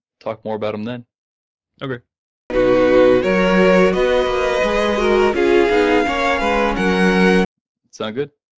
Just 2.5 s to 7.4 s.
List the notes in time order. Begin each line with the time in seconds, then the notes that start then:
2.50 B2 D#4 F#4 B4
3.19 F#3 F#4 A#4 C#5
3.92 B3 B4 D#5
4.26 A#3
4.62 G#3 G#4
4.97 F#4 A#4
5.33 C#4 F4 G#4 F5
5.69 B3 D#4
6.05 A#3 C#4 C#5
6.39 G#3 B4
6.75 F#3 A#4 F#5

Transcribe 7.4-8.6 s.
Sound good?